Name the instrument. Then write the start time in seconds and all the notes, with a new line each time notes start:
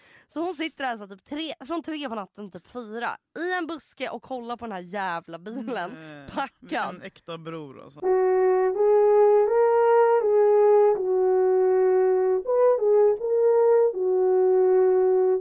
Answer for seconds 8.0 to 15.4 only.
horn
8.02 F#4
8.74 G#4
9.47 A#4
10.21 G#4
10.95 F#4
12.45 B4
12.78 G#4
13.20 A#4
13.93 F#4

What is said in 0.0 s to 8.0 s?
Så hon sitter alltså typ tre, från tre på natten typ fyra i en buske och kollar på den här jävla bilen. Eh, packad. En äkta bror alltså.